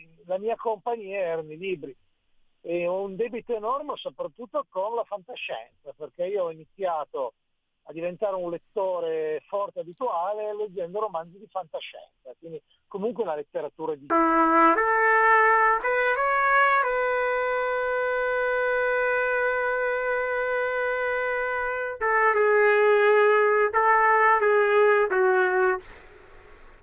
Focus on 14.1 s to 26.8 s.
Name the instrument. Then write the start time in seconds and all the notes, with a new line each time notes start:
trumpet
14.10 E4
14.76 A4
15.83 B4
16.16 C#5
16.83 B4
22.00 A4
22.34 G#4
23.73 A4
24.40 G#4
25.11 F#4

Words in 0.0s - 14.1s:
la mia compagnia erano i libri e ho un debito enorme soprattutto con la fantascienza perché io ho iniziato a diventare un lettore forte abituale leggendo romanzi di fantascienza, quindi comunque una letteratura di